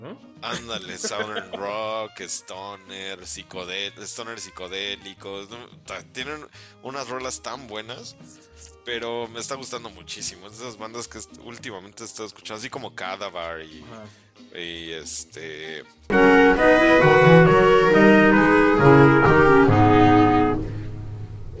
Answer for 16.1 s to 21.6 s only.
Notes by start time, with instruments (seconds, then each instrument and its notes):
16.10 double bass F#3, clarinet C#4, viola A#4, trumpet F#5
16.56 double bass B3, clarinet D#4, viola B4, trumpet D#5
16.78 clarinet E4
16.98 double bass D#3, clarinet F#4, trumpet F#5
17.25 double bass E3
17.45 double bass F#3, viola A#4, trumpet C#5
17.90 double bass G3, clarinet D#4, trumpet D#5
18.31 double bass G#3, viola G#4, trumpet B4
18.79 double bass C#3, clarinet E4, trumpet A#4
19.24 double bass D#3, clarinet D#4, viola G4
19.48 clarinet C#4
19.66 double bass G#2, clarinet B3, viola D#4, trumpet G#4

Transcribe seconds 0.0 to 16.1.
¿no? ándale, southern rock, stoner, stoner psicodélicos, tienen unas rolas tan buenas. Pero me está gustando muchísimo. Es de esas bandas que últimamente he estado escuchando, así como Cadaver y, y este.